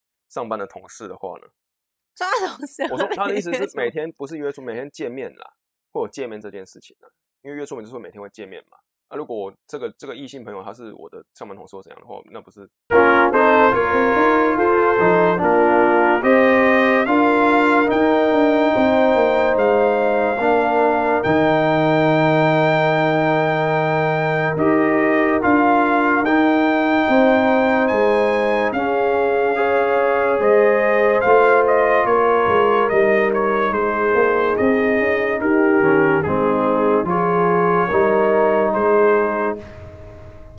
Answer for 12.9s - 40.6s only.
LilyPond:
<<
  \new Staff \with { instrumentName = "trumpet" } { \time 4/4 \tempo 4 = 72 ais'8 c''8 cis''4 c''4 ais'4 | dis''4 f''4 g''2 | f''2 g''2~ | g''2 dis''4 f''4 |
g''2 gis''4 f''4~ | f''4 dis''4 f''8 dis''8 cis''4 | dis''8 cis''8 c''4 dis''4 ais'4 | gis'4 cis''2 c''4 | }
  \new Staff \with { instrumentName = "horn" } { \time 4/4 f'8 a'8 ais'4 a'4 f'4 | c''4 ais'2 c''4~ | c''4 ais'2.~ | ais'1~ |
ais'4 c''2 gis'4 | cis''4 c''2 ais'4~ | ais'4 gis'2 g'4 | dis'4 gis'4 ais'4 gis'4 | }
  \new Staff \with { instrumentName = "trombone" } { \time 4/4 cis'8 dis'8 f'4. dis'8 d'4 | g'4 f'4 dis'2~ | dis'4 d'4 dis'2~ | dis'2 g'4 f'4 |
dis'2. cis'4 | gis'2 f'2 | dis'2.~ dis'8 cis'8 | c'4 f'4 dis'2 | }
  \new Staff \with { instrumentName = "tuba" } { \time 4/4 ais8 c'8 ais16 c'16 dis'8 f'8 f8 ais4 | c'4 d'4 dis'8 d'8 c'8 ais8 | gis4 ais4 dis2~ | dis2 dis'4 d'4 |
dis'4 c'4 gis4 cis'4~ | cis'4 gis4 a4 ais8 gis8 | g4 gis8 ais8 c'8 cis'8 dis'8 dis8 | gis4 f4 g4 gis4 | }
>>